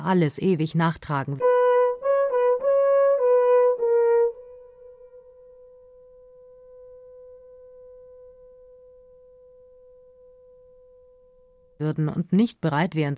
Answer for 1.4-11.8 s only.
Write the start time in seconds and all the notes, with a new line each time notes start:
1.40 B4
2.01 C#5
2.30 B4
2.60 C#5
3.18 B4
3.78 A#4
4.34 B4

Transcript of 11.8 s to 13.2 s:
würden und nicht bereit wären